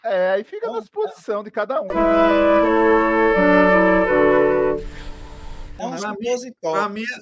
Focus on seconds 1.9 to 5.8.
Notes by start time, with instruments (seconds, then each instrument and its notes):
1.90 bassoon G#3, clarinet E4, oboe B4, flute E5
2.29 flute D5
2.60 bassoon A3, oboe A4, flute C#5
3.34 bassoon F#3, clarinet D4, flute D5
3.70 clarinet E4
4.05 bassoon D3, clarinet F#4, flute B4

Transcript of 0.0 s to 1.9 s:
É, aí fica na suposição de cada um.